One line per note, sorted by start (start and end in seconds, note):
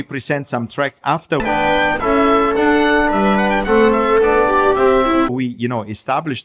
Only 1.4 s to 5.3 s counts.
1.40 2.00 B3
1.40 1.98 D4
1.40 1.95 B4
1.40 1.99 G5
1.98 2.56 C#4
1.98 2.54 E4
1.98 3.08 A4
1.98 2.54 E5
2.55 3.10 D4
2.55 3.66 D4
2.55 3.10 F#5
3.08 3.65 G3
3.08 3.63 B4
3.08 3.37 E5
3.37 3.49 F#5
3.49 3.63 G5
3.64 4.20 A3
3.64 4.20 C4
3.64 4.47 A4
3.64 3.91 F#5
3.91 4.19 E5
4.20 4.75 B3
4.20 4.75 D4
4.20 4.74 D5
4.47 5.02 G4
4.74 5.29 C4
4.74 5.29 E5
5.05 5.29 E4